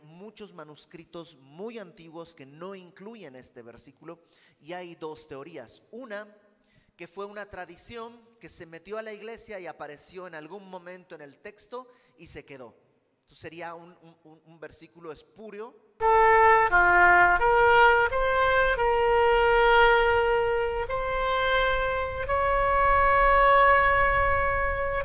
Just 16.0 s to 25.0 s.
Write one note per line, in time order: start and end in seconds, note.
16.00 16.70 A4
16.70 17.39 F4
17.39 18.09 A#4
18.11 18.77 C5
18.77 20.86 A#4
20.88 22.27 C5
22.27 25.04 C#5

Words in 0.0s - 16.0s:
muchos manuscritos muy antiguos que no incluyen este versículo y hay dos teorías. Una, que fue una tradición que se metió a la iglesia y apareció en algún momento en el texto y se quedó. Entonces sería un, versículo espurio,